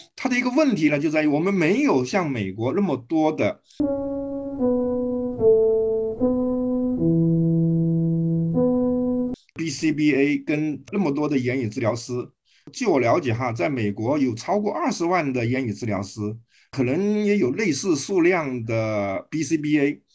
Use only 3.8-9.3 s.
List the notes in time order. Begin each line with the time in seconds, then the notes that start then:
3.80 C#4
4.59 B3
5.38 A3
6.20 B3
6.97 E3
8.54 B3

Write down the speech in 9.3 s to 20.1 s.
BCBA 跟那么多的言语治疗师。据我了解哈，在美国有超过二十万的言语治疗师，可能也有类似数量的 BCBA。